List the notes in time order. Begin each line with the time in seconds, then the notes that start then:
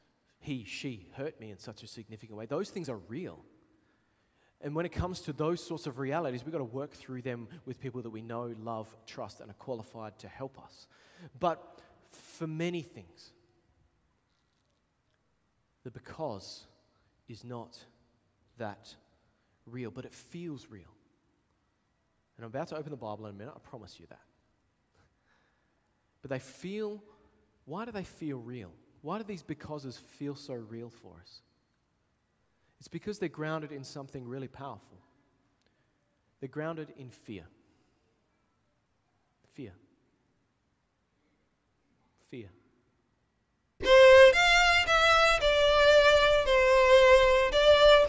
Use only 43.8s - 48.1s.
43.84 C5
44.32 F5
44.86 E5
45.40 D5
46.45 C5
47.52 D5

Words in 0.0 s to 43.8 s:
he, she hurt me in such a significant way. Those things are real. And when it comes to those sorts of realities, we've got to work through them with people that we know, love, trust, and are qualified to help us. But for many things, the because is not that real, but it feels real. And I'm about to open the Bible in a minute, I promise you that. But they feel, why do they feel real? Why do these becauses feel so real for us? It's because they're grounded in something really powerful. They're grounded in fear. Fear. Fear.